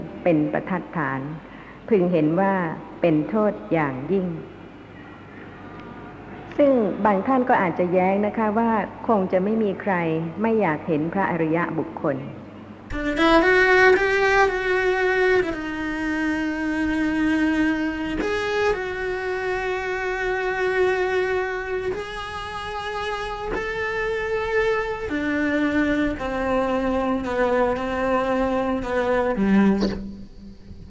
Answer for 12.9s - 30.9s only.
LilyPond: \new Staff \with { instrumentName = "cello" } { \time 4/4 \tempo 4 = 113 d'8 e'8 fis'4 g'4 fis'4~ | fis'8. e'16 dis'2.~ | dis'2 gis'4 fis'4~ | fis'1~ |
fis'4 gis'2. | a'2. d'4~ | d'4 c'2 b4 | c'2 b4 g4 | }